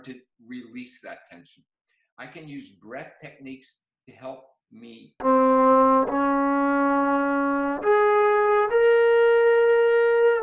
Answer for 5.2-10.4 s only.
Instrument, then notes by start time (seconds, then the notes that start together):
trombone
5.20 C4
6.08 C#4
7.82 G#4
8.70 A#4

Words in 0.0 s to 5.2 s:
to release that tension. I can use breath techniques to help me